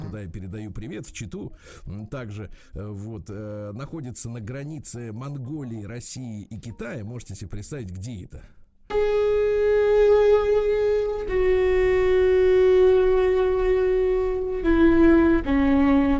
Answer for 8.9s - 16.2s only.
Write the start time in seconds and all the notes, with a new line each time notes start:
8.90 G#4
11.28 F#4
14.63 E4
15.45 C#4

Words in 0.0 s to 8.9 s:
куда я передаю привет, в Читу, также э, вот э, находится на границе Монголии, России и Китая. Можете себе представить, где это?